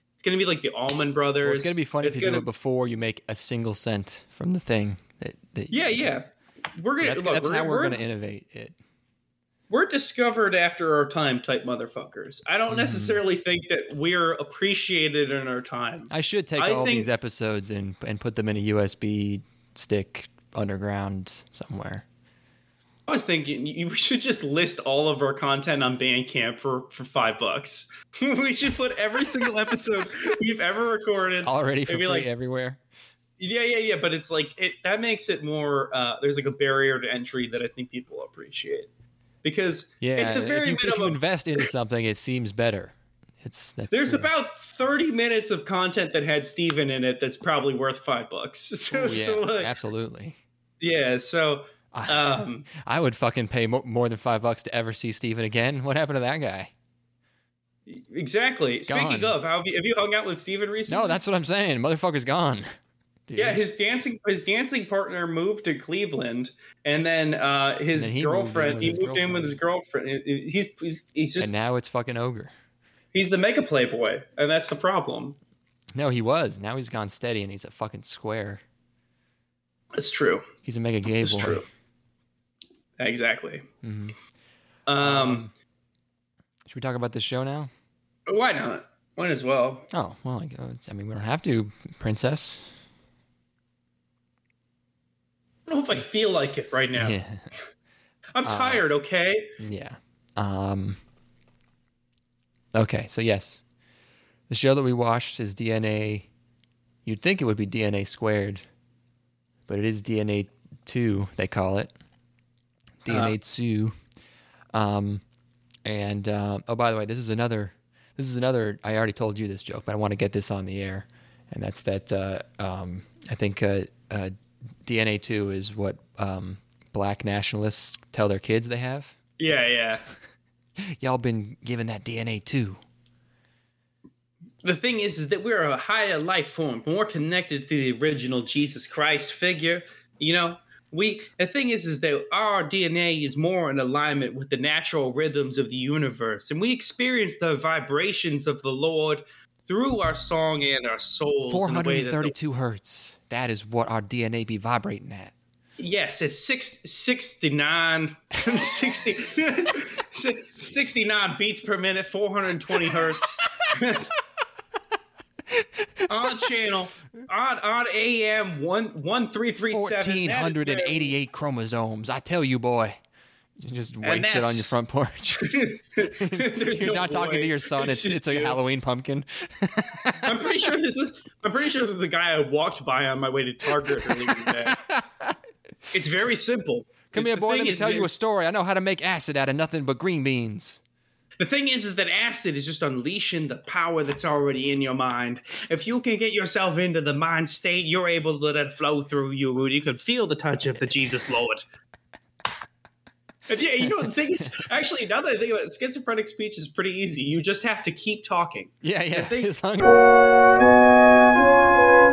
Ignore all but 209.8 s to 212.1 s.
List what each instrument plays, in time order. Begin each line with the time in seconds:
209.80 tuba A#3, trombone F#4, horn C#5, trumpet F#5
210.57 tuba B3, horn D#5, trumpet G#5
211.34 tuba C#4, trombone F4, horn C#5
211.75 horn B4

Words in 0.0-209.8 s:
It's gonna be like the Allman Brothers. Well, it's going to be funny It's to gonna- do it before you make a single cent from the thing. That, that Yeah, yeah. We're gonna. that's look, that's how we're, we're going to innovate it. we're discovered after our time type motherfuckers. I don't mm-hmm. necessarily think that we're appreciated in our time. I should take I all think- these episodes and and put them in a USB stick underground somewhere. I was thinking you should just list all of our content on Bandcamp for for five bucks. we should put every single episode we've ever recorded Already for free like- everywhere. Yeah, yeah, yeah. But it's like it that makes it more. Uh, there's like a barrier to entry that I think people appreciate because Yeah, at the very if, you, if you minimum, invest into something, it seems better. It's that's there's about 30 minutes of content that had Steven in it that's probably worth five bucks. So, Ooh, yeah, so like, absolutely. yeah. So um, I would fucking pay mo- more than five bucks to ever see Steven again. What happened to that guy? exactly. Speaking of, have you, have you hung out with Steven recently? No, that's what I'm saying. Motherfucker's gone. Dude. Yeah, his dancing his dancing partner moved to Cleveland, and then uh, his And then he moved girlfriend with he moved in with his girlfriend. He's he's, he's just and now it's fucking ogre. he's the mega playboy, and that's the problem. No, he was. Now he's gone steady and he's a fucking square. That's true. He's a mega gay It's boy. true. Exactly. Mm-hmm. Um, Should we talk about this show now? why not? Might as well. Oh, well, I mean, we don't have to, princess. I don't know if I feel like it right now. Yeah. I'm Uh, tired. Okay. Yeah. Um. Okay, so yes, the show that we watched is DNA. You'd think it would be DNA squared, but it is DNA two. They call it DNA two. Um, and um, oh, by the way, this is another. This is another. I already told you this joke, but I want to get this on the air, and that's that. Uh, um, I think uh, uh, DNA two is what um, black nationalists tell their kids they have Yeah, yeah. y'all been given that DNA too. The thing is, is that we're a higher life form, more connected to the original Jesus Christ figure. You know, we. The thing is, is that our DNA is more in alignment with the natural rhythms of the universe, and we experience the vibrations of the Lord through our song and our soul in a way that the- 432 hertz. That is what our DNA be vibrating at. Yes, it's six, 69, 60, 69 beats per minute, 420 hertz. on channel, on on AM one one three three seven. 1488 chromosomes. I tell you, boy. You just wasted on your front porch. You're not talking to your son. It's it's a Halloween pumpkin. I'm pretty sure this is. I'm pretty sure this is the guy I walked by on my way to Target earlier today. It's very simple. Come here, boy. Let me tell you a story. I know how to make acid out of nothing but green beans. The thing is, is that acid is just unleashing the power that's already in your mind. If you can get yourself into the mind state, you're able to let it flow through you, and you can feel the touch of the Jesus Lord. Yeah, you know the thing is, actually, now that I think about it, schizophrenic speech is pretty easy. You just have to keep talking. Yeah, yeah. as long